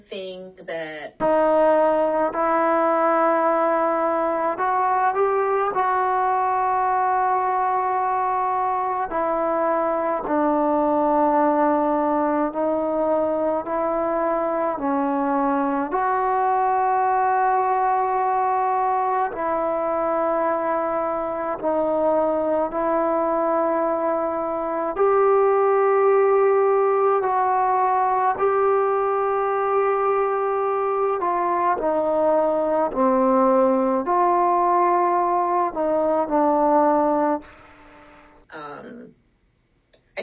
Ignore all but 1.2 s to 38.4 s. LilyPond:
\new Staff \with { instrumentName = "trombone" } { \time 4/4 \tempo 4 = 53 dis'4 e'2 fis'8 g'8 | fis'2. e'4 | d'2 dis'4 e'4 | cis'4 fis'2. |
e'2 dis'4 e'4~ | e'4 g'2 fis'4 | g'2~ g'8 f'8 dis'4 | c'4 f'4. dis'8 d'4 | }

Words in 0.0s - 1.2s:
thing that